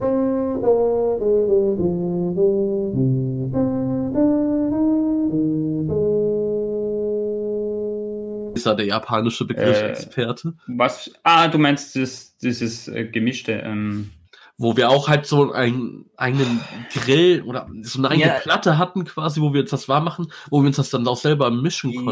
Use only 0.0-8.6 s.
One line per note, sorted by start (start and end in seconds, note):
0.01 0.59 C4
0.62 1.19 A#3
1.19 1.47 G#3
1.47 1.76 G3
1.78 2.35 F3
2.35 2.93 G3
2.93 3.52 C3
3.53 4.12 C4
4.14 4.71 D4
4.71 5.29 D#4
5.29 5.88 D#3
5.88 8.53 G#3